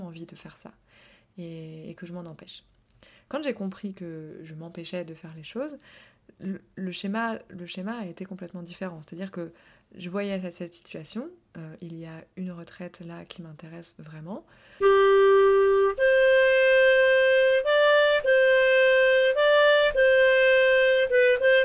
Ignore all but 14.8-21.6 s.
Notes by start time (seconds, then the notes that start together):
14.81 G4
15.97 C5
17.64 D5
18.23 C5
19.35 D5
19.94 C5
21.09 B4
21.39 C5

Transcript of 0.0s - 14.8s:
envie de faire ça et, que je m'en empêche. Quand j'ai compris que je m'empêchais de faire les choses, le, schéma, le schéma a été complètement différent. C'est-à-dire que je voyais cette situation, euh, il y a une retraite là qui m'intéresse vraiment.